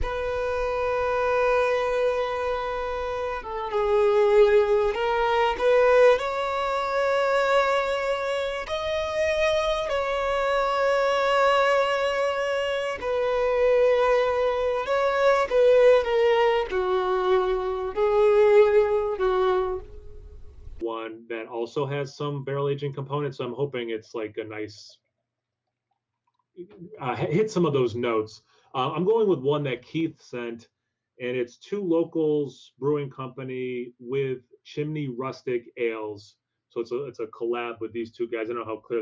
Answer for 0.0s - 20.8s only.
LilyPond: \new Staff \with { instrumentName = "violin" } { \time 4/4 \tempo 4 = 97 b'1~ | b'4. a'8 gis'2 | ais'4 b'4 cis''2~ | cis''2 dis''2 |
cis''1~ | cis''4 b'2. | cis''4 b'4 ais'4 fis'4~ | fis'4 gis'2 fis'4 | }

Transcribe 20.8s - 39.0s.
one that also has some barrel aging components. So I'm hoping it's like a nice uh, hit some of those notes. Uh, I'm going with one that Keith sent, and it's two locals brewing company with Chimney Rustic Ales. So it's a it's a collab with these two guys. I don't know how clear